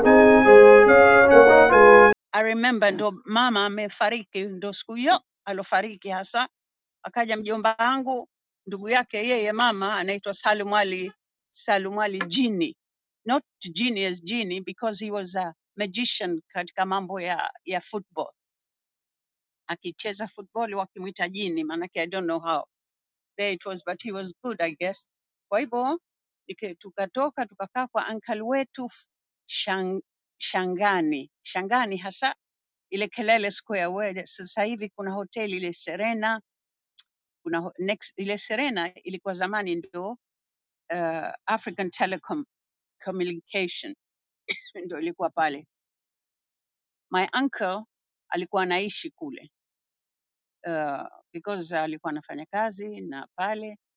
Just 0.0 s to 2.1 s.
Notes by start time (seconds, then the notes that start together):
0.00 C4 D#4 G#4 G#5
0.44 G#3 G#4 C5
0.85 C#4 C#5 F5
1.25 C#4 F#5
1.32 A#3
1.48 D#4
1.69 G#3 F4 B4 G#5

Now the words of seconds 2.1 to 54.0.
I remember ndo mama amefariki, ndo siku hiyo alofariki hasa. Akaja mjomba wangu, ndugu yake yeye mama anaitwa Salum Ali, Salum Ali Jini. Not as Jini because he was a magician katika mambo ya, ya football. Akicheza football wakimwita Jini, maanake I don't know how there it was but he was good I guess. Kwa hivyo tukatoka tukakaa kwa uncle wetu Shang, Shangani, Shangani hasa ile Kelele Square where sasa hivi kuna hoteli ile Serena, kuna next ile Serena ilikuwa zamani ndio uh, African Telecom Communication ndio ilikuwa pale. My uncle alikuwa anaishi kule uh, because alikuwa anafanya kazi na pale